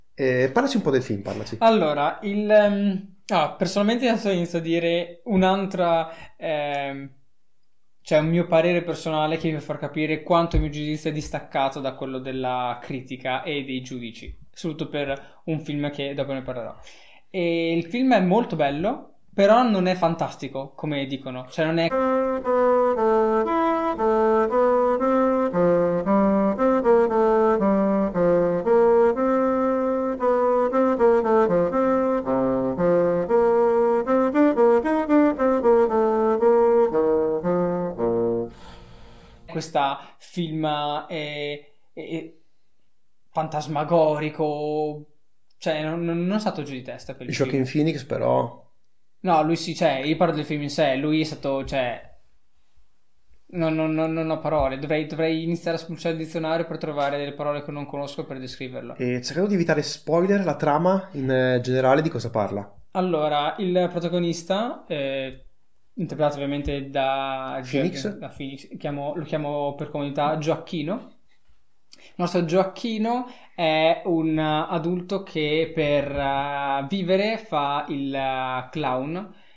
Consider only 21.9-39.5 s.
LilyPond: \new Staff \with { instrumentName = "bassoon" } { \time 4/4 \tempo 4 = 116 c'4 b4 a4 e'4 | a4 b4 c'4 f4 | g4 c'8 ais8 a4 g4 | f4 ais4 c'2 |
b4 c'8 ais8 a8 f8 c'4 | c4 f4 ais4. c'8 | d'8 ais8 dis'8 d'8 c'8 ais8 a4 | ais4 dis4 f4 ais,4 | }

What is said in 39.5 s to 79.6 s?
questa film eh, eh, fantasmagorico, cioè non, non, è stato giù di testa per il film. Joaquin Phoenix, però, No, lui sì, cioè, io parlo del film in sé, lui è stato, cioè... Non, non- non- non ho parole, dovrei, dovrei iniziare a spulciare il dizionario per trovare delle parole che non conosco per descriverlo. e cercando di evitare spoiler, la trama in eh, generale di cosa parla? Allora, il protagonista, eh, interpretato ovviamente da Phoenix? da Phoenix, chiamo- lo chiamo per comunità Gioacchino. Nostro Gioacchino è un adulto che per uh, vivere fa il uh, clown